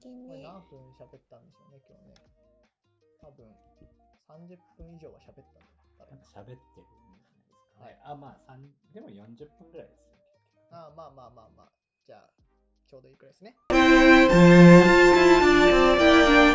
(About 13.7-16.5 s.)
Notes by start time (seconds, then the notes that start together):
13.70 C4 E4 C5 G5
14.29 F3 F4 A5
14.84 F4
15.15 E4
15.41 D4 D5
15.70 C4
15.97 A#3 E4 G5
16.27 D4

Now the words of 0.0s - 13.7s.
けこれね何分喋ったんでしょうね今日ね。多分 30分以上は喋ったん だなんか喋ってるんじゃないですかね、はい。あまあ三でも40分ぐらいですよ結 局。あまあまあまあまあ。じゃあちょうどいいくらいですね。